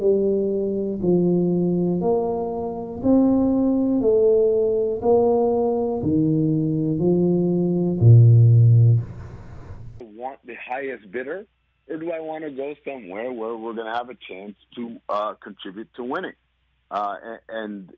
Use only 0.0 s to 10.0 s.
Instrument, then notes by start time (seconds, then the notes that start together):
tuba
0.00 G3
1.01 F3
2.01 A#3
3.02 C4
4.00 A3
5.01 A#3
6.02 D#3
6.99 F3
8.00 A#2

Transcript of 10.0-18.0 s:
want the highest bidder or do I want to go somewhere where we're going to have a chance to uh, contribute to winning? Uh, and, and,